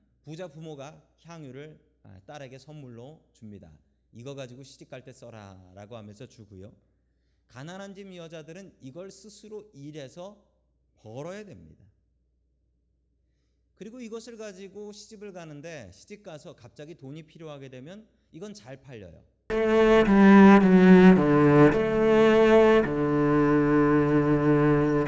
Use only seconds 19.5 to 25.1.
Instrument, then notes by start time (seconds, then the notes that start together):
cello
19.50 A3
20.06 G3
20.61 F#3
21.16 D3
21.72 A3
22.84 D3